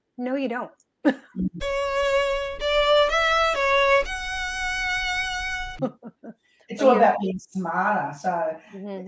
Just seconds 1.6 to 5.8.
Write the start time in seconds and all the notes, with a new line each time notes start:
1.60 C#5
2.60 D5
3.09 E5
3.54 C#5
4.05 F#5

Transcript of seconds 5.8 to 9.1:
it's all about being smarter. So, mm-hmm.